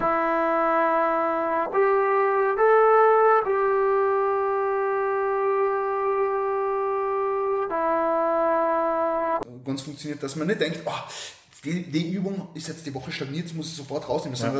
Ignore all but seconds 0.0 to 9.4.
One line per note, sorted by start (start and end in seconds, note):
0.00 1.70 E4
1.73 2.57 G4
2.57 3.42 A4
3.44 7.69 G4
7.69 9.41 E4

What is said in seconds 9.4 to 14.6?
ganz funktioniert, dass man nicht denkt, oh, die, die Übung ist jetzt die Woche stagniert, muss ich sofort rausnehmen, sondern ja.